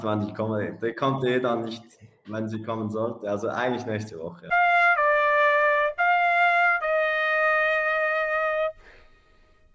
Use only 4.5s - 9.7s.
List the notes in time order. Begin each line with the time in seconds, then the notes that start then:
4.50 F5
4.96 D5
5.97 F5
6.81 D#5